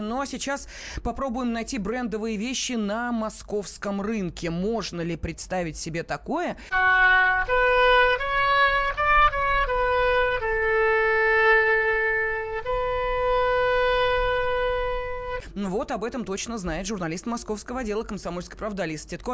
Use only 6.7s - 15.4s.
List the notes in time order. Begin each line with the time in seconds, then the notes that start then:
6.71 F#4
7.48 B4
8.18 C#5
8.96 D5
9.31 C#5
9.67 B4
10.40 A4
12.64 B4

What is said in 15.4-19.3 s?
Ну вот об этом точно знает журналист московского отдела «Комсомольской правды» Алиса Титко.